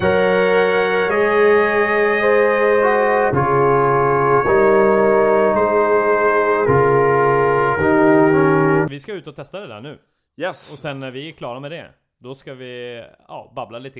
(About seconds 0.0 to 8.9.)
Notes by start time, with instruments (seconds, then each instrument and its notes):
0.00 tuba F#3, trombone A#4, horn C#5, trumpet F#5
1.07 tuba G#3, trombone G#4, trumpet D#5
2.21 horn C5
2.82 trombone F#4
3.32 tuba C#3, trombone F4, horn G#4, trumpet C#5
4.44 tuba G3, trombone D#4, horn A#4
5.53 tuba G#3, horn G#4, trumpet C5
6.65 tuba C#3, trombone F4, trumpet A#4
7.77 tuba D#3, trombone D#4, horn G4
8.32 trombone C#4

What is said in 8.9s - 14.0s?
vi ska ut och testa det där nu. Och Yes! sen när vi är klara med det Då ska vi ja, babbla lite